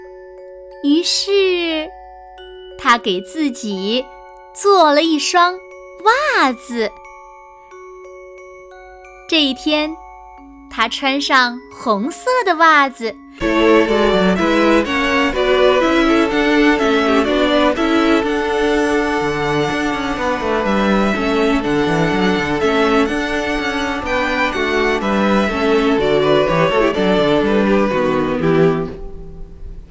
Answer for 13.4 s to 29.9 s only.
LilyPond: <<
  \new Staff \with { instrumentName = "violin" } { \time 4/4 \tempo 4 = 124 cis''4 d''4 e''4 fis''4 | d''4 e''4 fis''4 e''4 | d''4 e''4 fis''2~ | fis''2. e''4~ |
e''4 fis''2 e''4 | fis''2 g''4 fis''4 | e''2 d''4 cis''4 | d''4 b'2 g'4 | }
  \new Staff \with { instrumentName = "violin" } { \time 4/4 a'2 b'4 cis''4 | b'4. a'2 g'8 | fis'8 b'8 a'2.~ | a'2 b'2 |
a'1~ | a'2 b'4 fis'4 | b'4 a'4. b'4 a'16 g'16 | a'4. g'8 fis'4 e'4 | }
  \new Staff \with { instrumentName = "viola" } { \time 4/4 e'4 fis'4 e'4 cis'4 | fis'4 e'4 d'4 cis'4 | d'4 e'4 d'2~ | d'1 |
cis'4 d'2 cis'4 | d'1~ | d'4 cis'4 fis'4 g'8 fis'16 e'16 | d'2 b2 | }
  \new Staff \with { instrumentName = "cello" } { \time 4/4 a4 gis8 fis8 gis4 ais4 | b4 cis'4 d'4 a4 | b4 cis'4 d'2 | d4 d'8 cis'8 b8 a8 g4 |
a4 d8 e8 fis8 d8 a4 | d'4 cis'4 b4 a4 | g4 a4 d4 e8 a8 | fis8 d8 g4 dis4 e4 | }
>>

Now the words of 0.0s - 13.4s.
于是，他给自己做了一双袜子。这一天，他穿上红色的袜子，